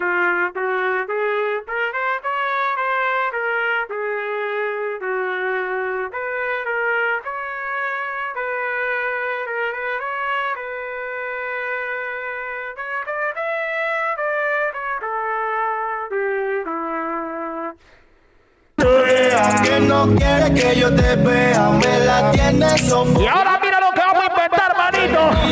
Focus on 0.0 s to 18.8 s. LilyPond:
\new Staff \with { instrumentName = "trumpet" } { \time 4/4 \tempo 4 = 108 f'4 fis'4 gis'4 ais'8 c''8 | cis''4 c''4 ais'4 gis'4~ | gis'4 fis'2 b'4 | ais'4 cis''2 b'4~ |
b'4 ais'8 b'8 cis''4 b'4~ | b'2. cis''8 d''8 | e''4. d''4 cis''8 a'4~ | a'4 g'4 e'2 | }